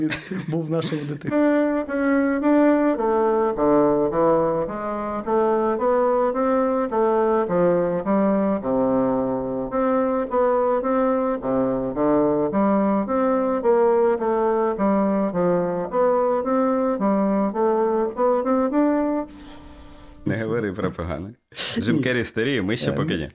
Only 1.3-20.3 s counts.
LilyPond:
\new Staff \with { instrumentName = "bassoon" } { \time 4/4 \tempo 4 = 107 d'4 cis'4 d'4 a4 | d4 e4 gis4 a4 | b4 c'4 a4 f4 | g4 c2 c'4 |
b4 c'4 c4 d4 | g4 c'4 ais4 a4 | g4 f4 b4 c'4 | g4 a4 b8 c'8 d'4 | }